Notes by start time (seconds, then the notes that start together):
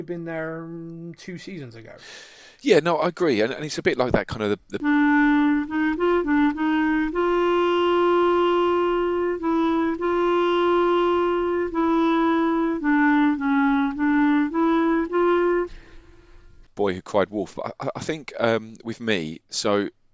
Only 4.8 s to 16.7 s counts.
4.80 D4
5.66 D#4
5.97 F4
6.23 D4
6.53 D#4
7.12 F4
9.39 E4
9.98 F4
11.71 E4
12.80 D4
13.36 C#4
13.94 D4
14.50 E4
15.09 F4